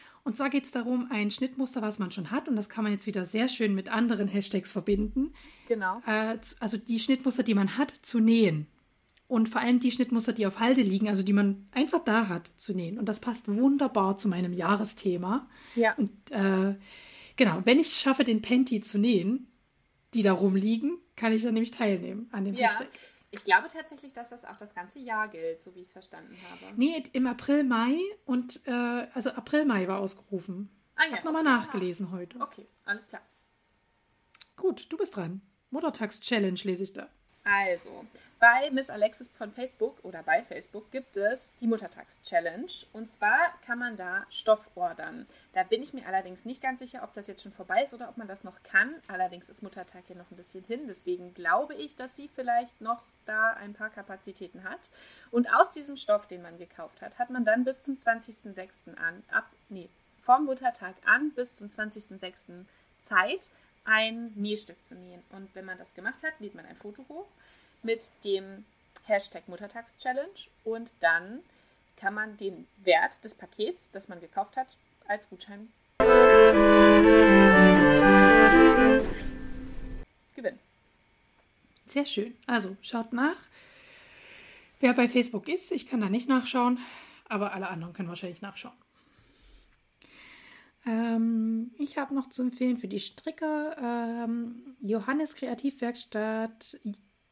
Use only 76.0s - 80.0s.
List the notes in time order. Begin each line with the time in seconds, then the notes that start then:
76.00 B3 E4 A4 C5
76.30 A3
76.51 G#3 E4 B4 D5
77.02 A3 A4 C5
77.27 G3
77.51 F#3 D4 D5
77.79 D3 C5
77.99 G3 G4 B4
78.28 A3
78.50 C4 E4 A4
78.74 A3 C4 B4
78.87 C5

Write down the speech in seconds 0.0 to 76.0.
und zwar geht es darum, ein Schnittmuster, was man schon hat, und das kann man jetzt wieder sehr schön mit anderen Hashtags verbinden. Genau. Äh, also die Schnittmuster, die man hat, zu nähen. Und vor allem die Schnittmuster, die auf Halde liegen, also die man einfach da hat, zu nähen. Und das passt wunderbar zu meinem Jahresthema. Ja. Und äh, genau, wenn ich schaffe, den Panty zu nähen, die da rumliegen, kann ich dann nämlich teilnehmen an dem ja. Hashtag. Ich glaube tatsächlich, dass das auch das ganze Jahr gilt, so wie ich es verstanden habe. Nee, im April, Mai und äh, also April, Mai war ausgerufen. Ah, ich ja, habe nochmal nachgelesen heute. Okay, alles klar. Gut, du bist dran. Muttertags-Challenge lese ich da. Also, bei Miss Alexis von Facebook oder bei Facebook gibt es die Muttertags-Challenge. Und zwar kann man da Stoff ordern. Da bin ich mir allerdings nicht ganz sicher, ob das jetzt schon vorbei ist oder ob man das noch kann. Allerdings ist Muttertag hier noch ein bisschen hin. Deswegen glaube ich, dass sie vielleicht noch da ein paar Kapazitäten hat. Und aus diesem Stoff, den man gekauft hat, hat man dann bis zum 20.06. an, ab, nee, vom Muttertag an bis zum 20.06. Zeit, ein Nähstück zu nähen. Und wenn man das gemacht hat, lädt man ein Foto hoch mit dem Hashtag Muttertags-Challenge und dann kann man den Wert des Pakets, das man gekauft hat, als Gutschein